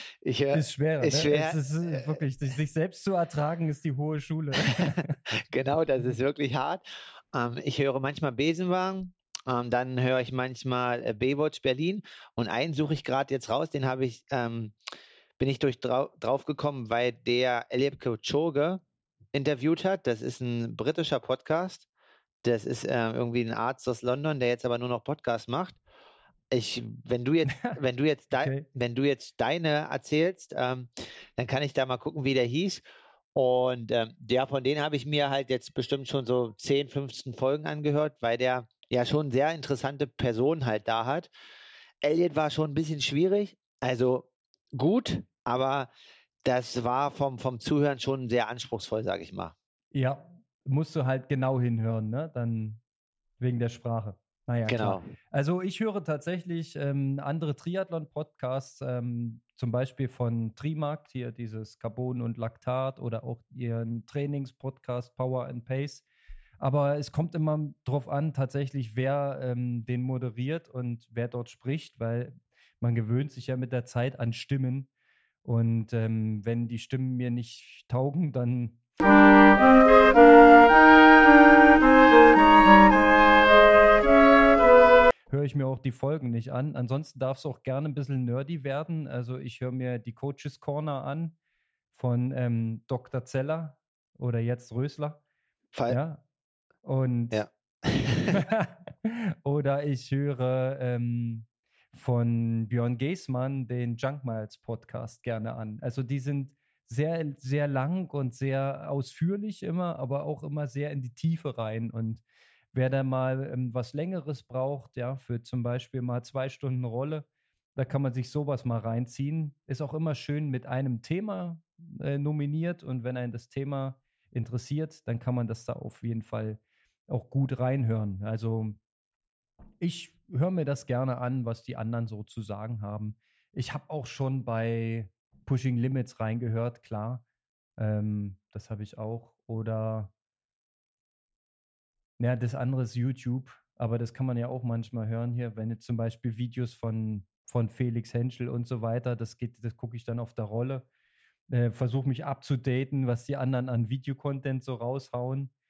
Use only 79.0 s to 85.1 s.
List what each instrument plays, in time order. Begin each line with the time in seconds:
79.00 bassoon G3, clarinet D4, oboe G4, flute A#4
79.56 clarinet C4, bassoon C4, flute D#5
79.84 clarinet G#4, oboe C5
80.12 bassoon A#3, clarinet D4, oboe A#4, flute F5
80.68 bassoon D#4, clarinet D#4, flute G5
81.23 bassoon D4
81.80 bassoon C4, oboe C5, flute G#5
82.10 bassoon A#3
82.34 bassoon G#3, oboe C#5, flute A#5
82.64 bassoon G3
82.90 bassoon G#3, oboe C5, flute G#5
83.45 clarinet G#4, flute D#5
84.01 bassoon C#4, oboe C#5, flute E5
84.58 bassoon B3, oboe B4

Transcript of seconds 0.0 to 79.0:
ich höre. Ist schwer. Ist ne? Es ist wirklich, sich selbst zu ertragen, ist die hohe Schule. genau, das ist wirklich hart. Ähm, ich höre manchmal Besenwagen. Ähm, dann höre ich manchmal äh, Baywatch Berlin und einen suche ich gerade jetzt raus, den habe ich, ähm, bin ich durch drau drauf gekommen, weil der Eliab Kipchoge interviewt hat. Das ist ein britischer Podcast. Das ist äh, irgendwie ein Arzt aus London, der jetzt aber nur noch Podcast macht. Ich, wenn du jetzt, wenn du jetzt, dein, okay. wenn du jetzt deine erzählst, ähm, dann kann ich da mal gucken, wie der hieß. Und ähm, der von denen habe ich mir halt jetzt bestimmt schon so 10, 15 Folgen angehört, weil der ja schon sehr interessante Personen halt da hat. Elliot war schon ein bisschen schwierig, also gut, aber das war vom, vom Zuhören schon sehr anspruchsvoll, sage ich mal. Ja, musst du halt genau hinhören, ne? Dann wegen der Sprache. Naja, genau. Klar. Also ich höre tatsächlich ähm, andere Triathlon-Podcasts, ähm, zum Beispiel von Trimarkt, hier dieses Carbon und Laktat oder auch ihren Trainings-Podcast Power and Pace. Aber es kommt immer drauf an, tatsächlich, wer ähm, den moderiert und wer dort spricht, weil man gewöhnt sich ja mit der Zeit an Stimmen. Und ähm, wenn die Stimmen mir nicht taugen, dann